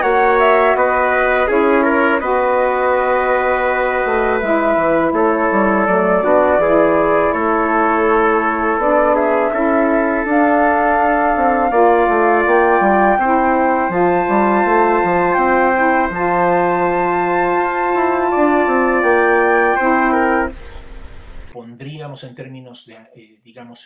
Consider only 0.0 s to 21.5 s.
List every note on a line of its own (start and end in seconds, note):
0.00 0.74 A#3
0.00 1.46 F#4
0.00 0.75 C#5
0.00 0.37 F#5
0.39 0.75 E5
0.74 1.48 B3
0.74 1.47 B4
0.74 1.49 D#5
1.46 2.20 C#4
1.46 2.20 E4
1.46 1.82 G#4
1.46 2.19 C#5
1.82 2.19 A#4
2.19 4.03 B3
2.19 4.40 F#4
2.19 5.13 B4
2.19 4.39 D#5
4.05 4.41 A3
4.39 4.75 G#3
4.39 5.87 E4
4.39 5.12 E5
4.75 5.12 E3
5.12 5.49 A3
5.12 6.23 A4
5.12 5.86 C#5
5.51 5.87 G3
5.86 6.23 F#3
5.86 6.23 A3
5.86 7.32 D5
6.23 6.58 B3
6.23 6.59 D4
6.23 6.60 F#4
6.58 7.31 E3
6.58 8.80 E4
6.58 7.33 G#4
7.32 8.77 A3
7.32 9.14 A4
7.32 8.79 C#5
8.77 9.50 B3
8.77 9.52 D4
8.77 9.15 D5
9.14 9.51 G#4
9.14 10.25 E5
9.52 10.24 C#4
9.52 10.25 E4
9.52 11.71 A4
10.24 11.34 D4
10.24 11.71 D4
10.24 12.45 F5
11.36 11.71 C4
11.71 12.07 A#3
11.71 13.17 F4
11.71 13.17 D5
12.08 12.44 A3
12.45 12.80 A#3
12.45 13.91 G5
12.80 13.16 G3
13.18 13.89 C4
13.18 13.89 E4
13.18 18.31 C5
13.89 14.25 F3
13.89 15.72 F4
13.89 15.34 A5
14.28 14.64 G3
14.64 15.01 A3
15.03 15.36 F3
15.34 16.09 C4
15.34 16.07 G5
15.74 16.11 E4
16.10 17.56 F3
16.10 19.78 F4
16.10 19.02 A5
17.56 17.93 F4
17.94 18.31 E4
18.31 18.66 D4
18.31 19.76 D5
18.66 19.02 C4
19.02 19.76 A#3
19.02 20.48 G5
19.76 20.52 C4
19.76 20.51 E4
19.76 20.12 C5
20.12 20.49 A#4